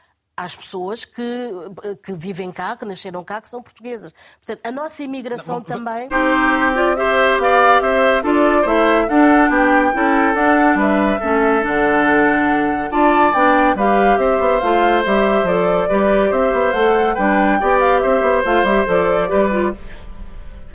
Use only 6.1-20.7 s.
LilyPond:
<<
  \new Staff \with { instrumentName = "flute" } { \time 4/4 \tempo 4 = 141 c''4. d''8 e''4 f''4 | e''4 d''4 e''4 fis''4 | g''2 fis''4 e''4~ | e''4 fis''2. |
a''4 g''4 f''4 e''4 | f''4 e''4 d''2 | e''4 fis''4 g''4. f''8 | e''4 f''8 e''8 d''2 | }
  \new Staff \with { instrumentName = "oboe" } { \time 4/4 g'2 c''4 d''4 | c''4 a'4 c''4 a'4 | g'4 a'2 b'4 | a'1 |
d''2 b'4 c''4~ | c''2. b'4 | c''2 b'4 d''4 | c''2. b'4 | }
  \new Staff \with { instrumentName = "clarinet" } { \time 4/4 dis'4. f'8 g'2~ | g'4 f'4 e'4 d'4~ | d'4 e'4 d'2 | cis'4 d'2. |
f'4 d'4 g'2 | f'4 g'4 a'4 g'4~ | g'4 a'4 d'4 g'4~ | g'4 f'8 g'8 a'4 g'8 f'8 | }
  \new Staff \with { instrumentName = "bassoon" } { \time 4/4 c'2. b4 | c'4 d'4 a4 d'4 | b4 cis'4 d'4 g4 | a4 d2. |
d'4 b4 g4 c'8 b8 | a4 g4 f4 g4 | c'8 b8 a4 g4 b4 | c'8 b8 a8 g8 f4 g4 | }
>>